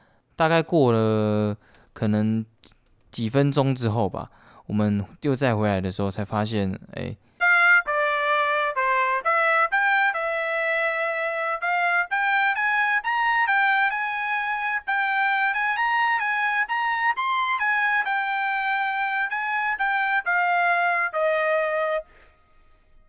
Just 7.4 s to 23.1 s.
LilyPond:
\new Staff \with { instrumentName = "trumpet" } { \time 4/4 \tempo 4 = 131 f''4 d''2 c''4 | e''4 g''4 e''2~ | e''4~ e''16 f''4 g''4 gis''8.~ | gis''16 ais''4 g''4 gis''4.~ gis''16~ |
gis''16 g''4. gis''8 ais''4 gis''8.~ | gis''16 ais''4 c'''4 gis''4 g''8.~ | g''2 gis''4 g''4 | f''2 dis''2 | }